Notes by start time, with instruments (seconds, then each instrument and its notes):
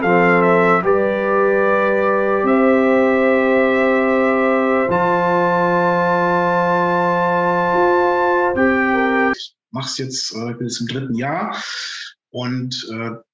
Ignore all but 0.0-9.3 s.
0.00 tuba F3, trombone C4, horn A4, trumpet F5
0.41 trumpet E5
0.82 tuba G3, trombone G4, horn B4, trumpet D5
2.43 tuba C4, horn C5, trumpet E5
4.88 tuba F3, trombone F4, trumpet A5
7.73 tuba F4
8.54 tuba C4, trombone G4, trumpet G5
8.93 horn A#4